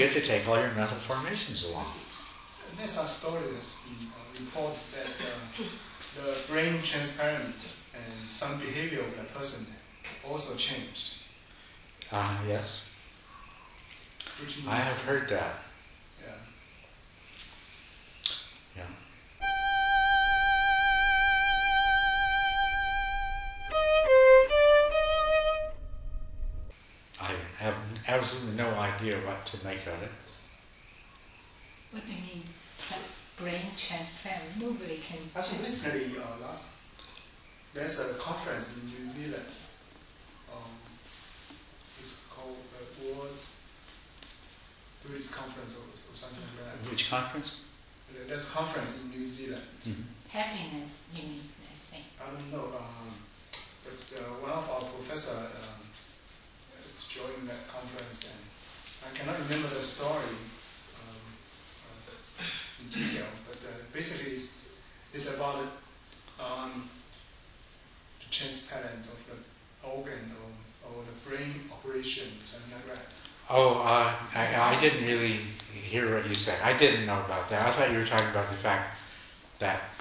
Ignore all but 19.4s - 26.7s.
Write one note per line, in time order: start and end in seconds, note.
19.40 23.70 G5
23.71 24.07 D#5
24.07 24.47 C5
24.49 24.89 D5
24.91 25.71 D#5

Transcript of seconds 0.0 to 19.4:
get to take all your mental formations along. There's a story that's been uh, reported that uh, the brain transparent and some behavior of the person also changed. Ah, yes, Which means, I have heard that. Yeah. Yeah,